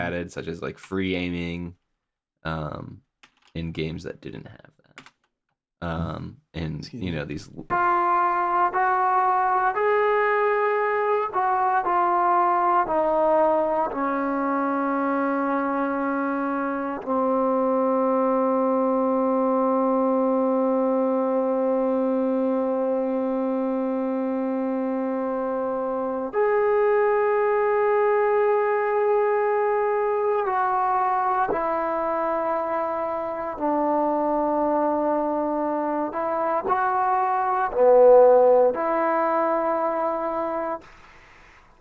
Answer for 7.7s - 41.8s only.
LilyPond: \new Staff \with { instrumentName = "trombone" } { \time 4/4 \tempo 4 = 58 f'4 fis'4 gis'4. fis'8 | f'4 dis'4 cis'2~ | cis'4 c'2.~ | c'1~ |
c'2 gis'2~ | gis'2 fis'4 e'4~ | e'4 d'2~ d'8 e'8 | fis'4 b4 e'2 | }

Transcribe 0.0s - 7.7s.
added, such as like free aiming, um, in games that didn't have that. Um, and Excuse you me. know these